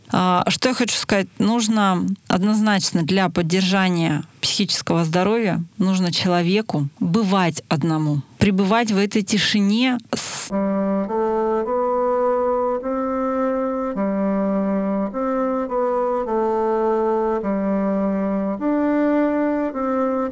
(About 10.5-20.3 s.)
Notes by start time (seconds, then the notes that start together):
10.50 G3
11.07 A3
11.64 B3
12.82 C4
13.95 G3
15.12 C4
15.68 B3
16.25 A3
17.42 G3
18.58 D4
19.73 C4